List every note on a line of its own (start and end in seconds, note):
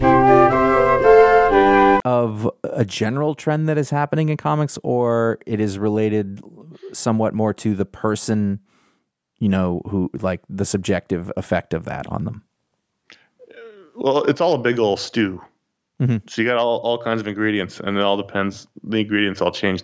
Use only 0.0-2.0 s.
0.00 0.50 C3
0.00 0.26 E4
0.00 0.51 G4
0.00 0.26 C5
0.27 0.50 F4
0.27 0.48 D5
0.48 0.75 C4
0.48 1.00 G4
0.48 1.52 C5
0.48 0.99 E5
0.75 1.00 B3
1.01 1.49 A3
1.01 1.49 A4
1.01 1.50 F5
1.49 2.00 G3
1.49 2.00 D4
1.49 2.00 B4
1.49 2.00 G5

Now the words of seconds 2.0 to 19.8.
of a general trend that is happening in comics, or it is related somewhat more to the person, you know, who like the subjective effect of that on them? Well, it's all a big old stew. Mm-hmm. So you got all, all kinds of ingredients, and it all depends. The ingredients all change